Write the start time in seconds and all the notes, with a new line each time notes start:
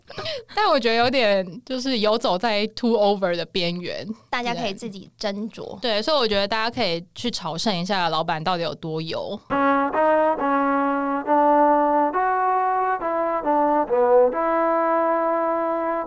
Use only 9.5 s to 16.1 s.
9.50 C#4
9.93 D#4
10.39 C#4
11.25 D4
12.13 F#4
13.00 E4
13.43 D4
13.88 B3
14.32 E4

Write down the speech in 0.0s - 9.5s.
但我觉得有点就是游走在 too over 的边缘，大家可以自己斟酌。对，所以我觉得大家可以去朝圣一下老板到底有多油。